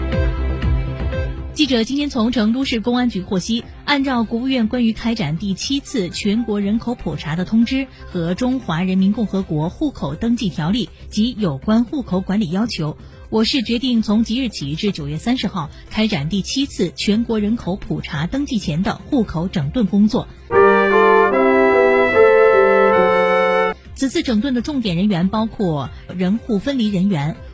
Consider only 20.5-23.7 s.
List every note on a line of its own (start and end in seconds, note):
20.50 21.30 G3
20.50 20.91 G4
20.50 20.89 A#4
20.50 21.32 D5
20.91 21.31 F4
20.91 21.28 A4
21.28 21.71 C4
21.28 22.12 E4
21.28 22.09 G4
21.28 22.92 E5
21.72 22.12 B3
22.11 22.52 A3
22.11 23.73 A4
22.11 23.73 C5
22.52 22.93 G3
22.92 23.73 F#3
22.92 23.73 F#5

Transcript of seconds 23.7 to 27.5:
此次整顿的重点人员包括人户分离人员、